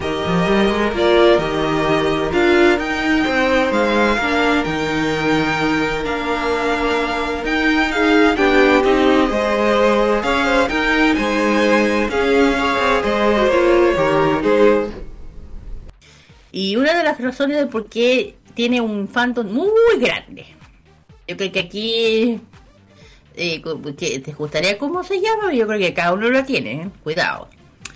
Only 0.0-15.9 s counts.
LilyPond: <<
  \new Staff \with { instrumentName = "violin" } { \time 4/4 \tempo 4 = 129 dis''2 d''4 dis''4~ | dis''4 f''4 g''2 | f''2 g''2~ | g''4 f''2. |
g''4 f''4 g''4 dis''4~ | dis''2 f''4 g''4 | gis''2 f''2 | dis''4 cis''2 c''4 | }
  \new Staff \with { instrumentName = "violin" } { \time 4/4 ais'1~ | ais'2. c''4~ | c''4 ais'2.~ | ais'1~ |
ais'4 gis'4 g'2 | c''2 cis''8 c''8 ais'4 | c''2 gis'4 cis''4 | c''2 ais'4 gis'4 | }
  \new Staff \with { instrumentName = "viola" } { \time 4/4 g'2 f'4 g'4~ | g'4 f'4 dis'2~ | dis'4 d'4 dis'2~ | dis'4 d'2. |
dis'2 d'4 dis'4 | gis'2. dis'4~ | dis'2 cis'4 gis'4~ | gis'8. fis'16 f'4 g'4 dis'4 | }
  \new Staff \with { instrumentName = "cello" } { \time 4/4 dis8 f8 g8 gis8 ais4 dis4~ | dis4 d'4 dis'4 c'4 | gis4 ais4 dis2~ | dis4 ais2. |
dis'2 b4 c'4 | gis2 cis'4 dis'4 | gis2 cis'4. c'8 | gis4 ais4 dis4 gis4 | }
>>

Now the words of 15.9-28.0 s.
Y una de las razones de por qué tiene un fandom muy grande. Yo creo que aquí eh, te gustaría cómo se llama, yo creo que cada uno lo tiene, ¿eh? cuidado.